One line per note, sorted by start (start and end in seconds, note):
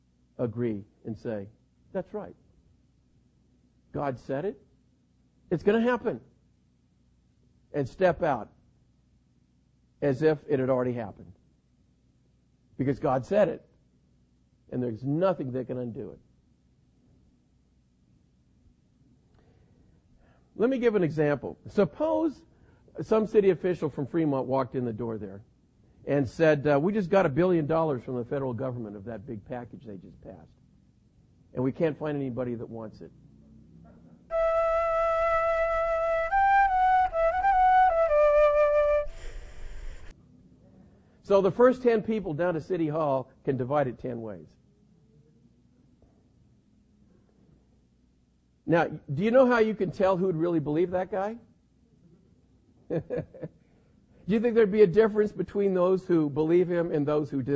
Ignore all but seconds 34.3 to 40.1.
34.30 36.30 E5
36.30 36.67 G5
36.67 37.07 F#5
37.11 37.31 E5
37.31 37.41 F#5
37.41 37.51 G5
37.51 37.89 F#5
37.89 38.08 E5
38.08 39.08 D5